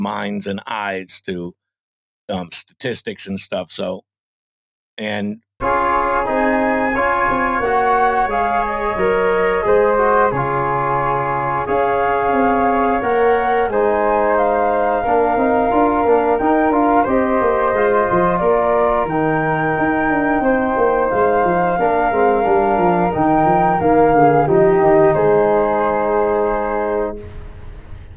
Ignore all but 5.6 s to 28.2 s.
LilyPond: <<
  \new Staff \with { instrumentName = "flute" } { \time 4/4 \tempo 4 = 89 cis''4 gis''2 fis''4 | f''8 dis''2~ dis''8 cis''4~ | cis''4 f''2 fis''4 | gis''4 f''2. |
g''8 f''8 dis''2 d''4 | g''2. f''4~ | f''2 g''4 f''4 | dis''4 c''2. | }
  \new Staff \with { instrumentName = "flute" } { \time 4/4 gis'2 cis''2~ | cis''2 c''4 gis'4~ | gis'4 cis''2. | c''2 ais'2~ |
ais'4 c''2 ais'4~ | ais'2 c''2 | ais'2.~ ais'8 gis'8 | g'4 gis'2. | }
  \new Staff \with { instrumentName = "trombone" } { \time 4/4 f'4 dis'4 f'4 fis'4 | gis'4 ais'4 gis'8 fis'8 f'4~ | f'4 gis'2 ais'4 | dis'2 d'8 dis'8 f'8 d'8 |
dis'8 f'8 g'4 f'2 | dis'1 | d'8 c'8 d'4 dis'4 ais4 | dis'1 | }
  \new Staff \with { instrumentName = "tuba" } { \time 4/4 cis'4 c'4 cis'8 c'8 ais4 | gis4 fis4 gis4 cis4~ | cis4 cis'4 c'4 ais4 | gis2 ais8 c'8 d'8 ais8 |
dis'8 d'8 c'8 ais8 gis8 f8 ais4 | dis4 dis'8 d'8 c'8 ais8 gis8 f8 | ais8 gis8 g8 f8 dis8 f8 dis8 d8 | f8 dis8 gis2. | }
>>